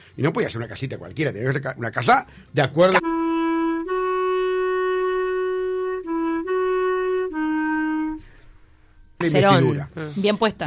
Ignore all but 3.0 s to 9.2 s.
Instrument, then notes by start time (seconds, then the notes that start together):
clarinet
3.00 E4
3.85 F#4
6.03 E4
6.43 F#4
7.29 D#4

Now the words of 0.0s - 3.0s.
y no podía ser una casita cualquiera, tenía que ser una casa de acuerdo a